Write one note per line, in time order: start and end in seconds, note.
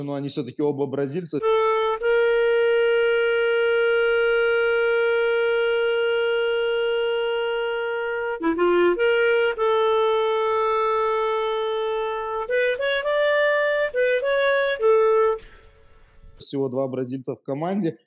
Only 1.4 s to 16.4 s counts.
1.40 1.98 A4
2.00 8.41 A#4
8.41 8.55 E4
8.55 8.95 F4
8.95 9.54 A#4
9.56 12.48 A4
12.48 12.77 B4
12.78 13.03 C#5
13.03 13.91 D5
13.93 14.22 B4
14.22 14.79 C#5
14.79 15.38 A4